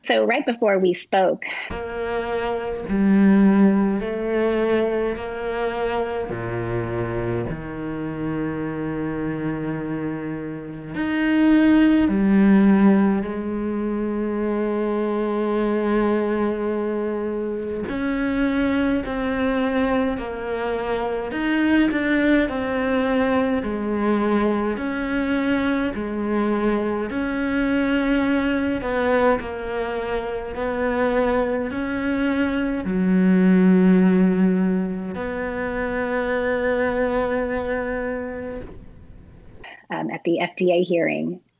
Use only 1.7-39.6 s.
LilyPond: \new Staff \with { instrumentName = "cello" } { \time 4/4 \tempo 4 = 52 ais4 g4 a4 ais4 | ais,4 dis2. | dis'4 g4 gis2~ | gis2 cis'4 c'4 |
ais4 dis'8 d'8 c'4 gis4 | cis'4 gis4 cis'4. b8 | ais4 b4 cis'4 fis4~ | fis4 b2. | }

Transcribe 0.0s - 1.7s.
So, right before we spoke